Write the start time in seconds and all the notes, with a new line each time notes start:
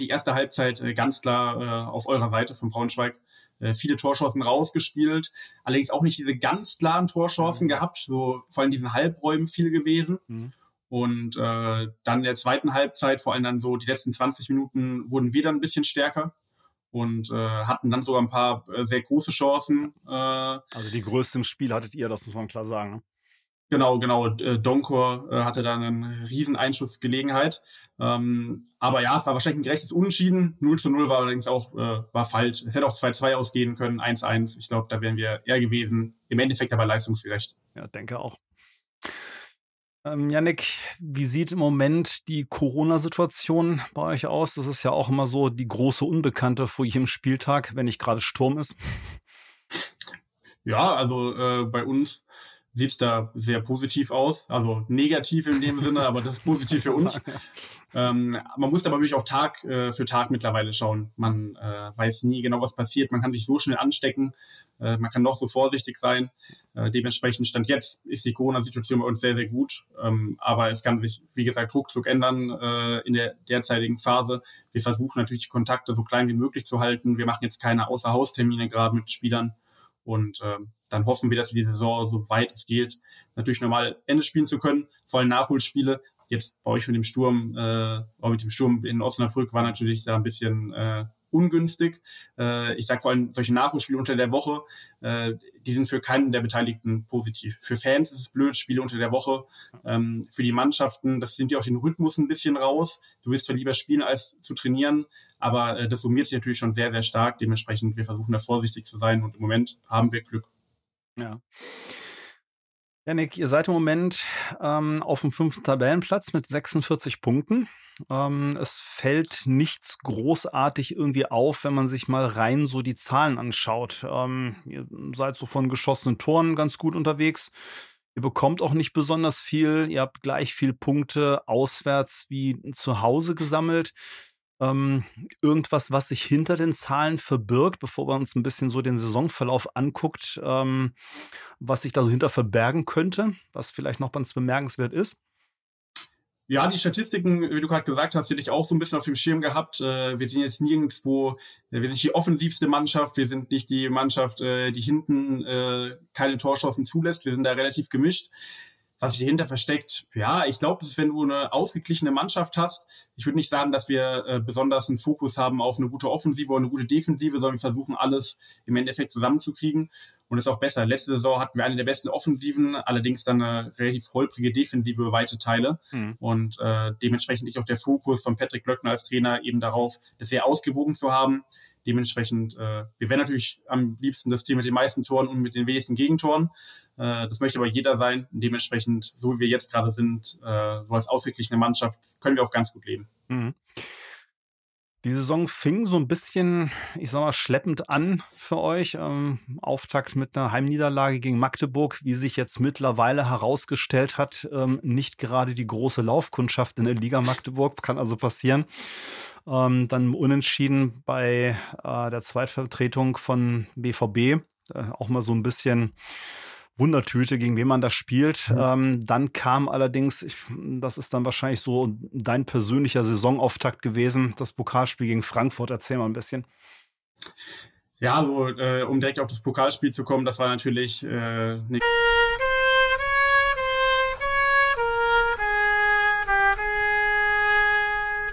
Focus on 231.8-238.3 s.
231.80 A#4
232.39 C5
232.98 C#5
233.56 C5
234.20 C#5
234.76 A#4
235.38 G#4
236.26 G4
236.57 G#4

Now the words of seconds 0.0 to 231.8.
Die erste Halbzeit äh, ganz klar äh, auf eurer Seite von Braunschweig. Äh, viele Torchancen rausgespielt. Allerdings auch nicht diese ganz klaren Torchancen mhm. gehabt. So vor allem diesen Halbräumen viel gewesen. Mhm. Und äh, dann in der zweiten Halbzeit, vor allem dann so die letzten 20 Minuten, wurden wir dann ein bisschen stärker und äh, hatten dann sogar ein paar äh, sehr große Chancen. Äh, also die größte im Spiel hattet ihr, das muss man klar sagen. Genau, genau. Äh, Donkor äh, hatte dann eine riesen Einschussgelegenheit. Ähm, aber ja, es war wahrscheinlich ein gerechtes Unentschieden. 0 zu 0 war allerdings auch äh, war falsch. Es hätte auch 2-2 ausgehen können, 1-1. Ich glaube, da wären wir eher gewesen. Im Endeffekt aber leistungsgerecht. Ja, denke auch. Ähm, Yannick, wie sieht im Moment die Corona-Situation bei euch aus? Das ist ja auch immer so die große Unbekannte vor jedem Spieltag, wenn nicht gerade Sturm ist. Ja, also äh, bei uns sieht da sehr positiv aus. Also negativ in dem Sinne, aber das ist positiv für uns. Ähm, man muss aber wirklich auch Tag äh, für Tag mittlerweile schauen. Man äh, weiß nie genau, was passiert. Man kann sich so schnell anstecken. Äh, man kann noch so vorsichtig sein. Äh, dementsprechend stand jetzt ist die Corona-Situation bei uns sehr, sehr gut. Ähm, aber es kann sich, wie gesagt, ruckzuck ändern äh, in der derzeitigen Phase. Wir versuchen natürlich die Kontakte so klein wie möglich zu halten. Wir machen jetzt keine Außerhaustermine gerade mit Spielern. Und äh, dann hoffen wir, dass wir die Saison, so weit es geht, natürlich normal Ende spielen zu können. Vor allem Nachholspiele. Jetzt bei euch mit dem Sturm, äh, mit dem Sturm in Osnabrück war natürlich da ein bisschen äh, ungünstig. Äh, ich sage vor allem solche Nachholspiele unter der Woche, äh, die sind für keinen der Beteiligten positiv. Für Fans ist es blöd, Spiele unter der Woche. Ähm, für die Mannschaften, das sind ja auch den Rhythmus ein bisschen raus. Du willst zwar lieber spielen, als zu trainieren, aber äh, das summiert sich natürlich schon sehr, sehr stark. Dementsprechend, wir versuchen da vorsichtig zu sein und im Moment haben wir Glück. Ja. Janik, ihr seid im Moment ähm, auf dem fünften Tabellenplatz mit 46 Punkten. Ähm, es fällt nichts großartig irgendwie auf, wenn man sich mal rein so die Zahlen anschaut. Ähm, ihr seid so von geschossenen Toren ganz gut unterwegs. Ihr bekommt auch nicht besonders viel. Ihr habt gleich viel Punkte auswärts wie zu Hause gesammelt ähm, irgendwas, was sich hinter den Zahlen verbirgt, bevor man uns ein bisschen so den Saisonverlauf anguckt, ähm, was sich dahinter verbergen könnte, was vielleicht noch ganz bemerkenswert ist? Ja, die Statistiken, wie du gerade gesagt hast, hätte ich auch so ein bisschen auf dem Schirm gehabt. Äh, wir sind jetzt nirgendwo, wir sind nicht die offensivste Mannschaft, wir sind nicht die Mannschaft, äh, die hinten äh, keine Torschancen zulässt. Wir sind da relativ gemischt was sich dahinter versteckt, ja, ich glaube, dass wenn du eine ausgeglichene Mannschaft hast, ich würde nicht sagen, dass wir äh, besonders einen Fokus haben auf eine gute Offensive oder eine gute Defensive, sondern wir versuchen alles im Endeffekt zusammenzukriegen und ist auch besser. Letzte Saison hatten wir eine der besten Offensiven, allerdings dann eine relativ holprige Defensive über weite Teile mhm. und äh, dementsprechend liegt auch der Fokus von Patrick Löckner als Trainer eben darauf, das sehr ausgewogen zu haben. Dementsprechend, äh, wir wären natürlich am liebsten das Team mit den meisten Toren und mit den wenigsten Gegentoren. Äh, das möchte aber jeder sein. Dementsprechend, so wie wir jetzt gerade sind, äh, so als ausgeglichene Mannschaft, können wir auch ganz gut leben. Mhm. Die Saison fing so ein bisschen, ich sag mal, schleppend an für euch. Ähm, Auftakt mit einer Heimniederlage gegen Magdeburg, wie sich jetzt mittlerweile herausgestellt hat, ähm, nicht gerade die große Laufkundschaft in der Liga Magdeburg, kann also passieren. Ähm, dann unentschieden bei äh, der Zweitvertretung von BVB, äh, auch mal so ein bisschen Wundertüte, gegen wen man das spielt. Mhm. Ähm, dann kam allerdings, ich, das ist dann wahrscheinlich so dein persönlicher Saisonauftakt gewesen, das Pokalspiel gegen Frankfurt. Erzähl mal ein bisschen. Ja, also äh, um direkt auf das Pokalspiel zu kommen, das war natürlich äh, eine